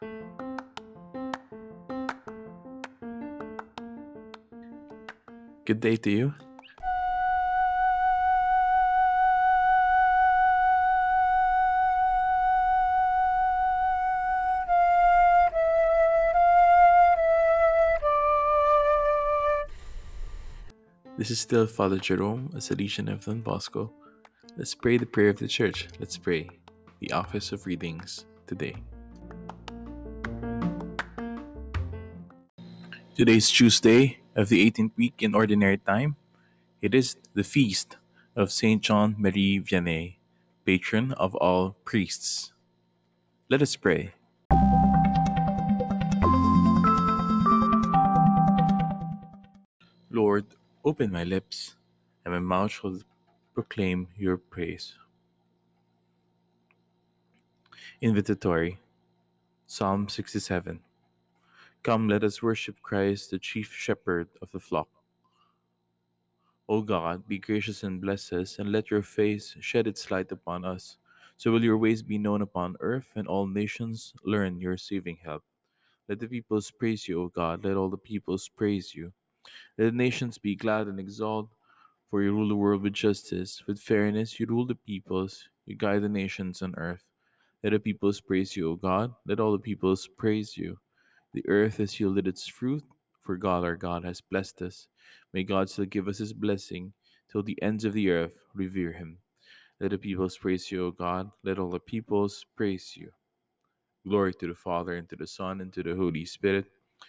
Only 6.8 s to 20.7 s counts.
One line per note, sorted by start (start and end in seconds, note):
6.80 14.66 F#5
14.66 15.50 F5
15.51 16.33 E5
16.33 17.15 F5
17.15 17.99 E5
18.01 19.67 D5